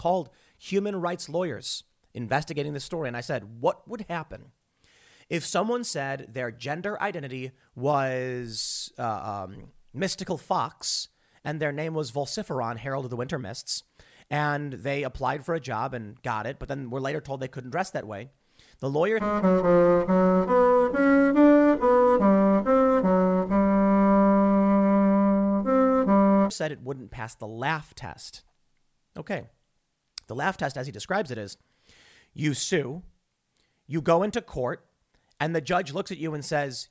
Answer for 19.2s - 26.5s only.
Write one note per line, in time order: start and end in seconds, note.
19.20 19.41 G#3
19.41 19.61 F#3
19.61 20.04 F3
20.07 20.46 F#3
20.46 20.89 B3
20.92 21.34 C#4
21.34 21.76 D4
21.79 22.19 B3
22.19 22.61 G3
22.64 23.02 C4
23.02 23.45 F#3
23.49 25.64 G3
25.64 26.05 C4
26.05 26.48 G3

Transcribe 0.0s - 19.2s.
called human rights lawyers investigating this story, and I said, what would happen if someone said their gender identity was uh, um, Mystical Fox and their name was Volciferon, Herald of the Winter Mists, and they applied for a job and got it, but then were later told they couldn't dress that way? The lawyer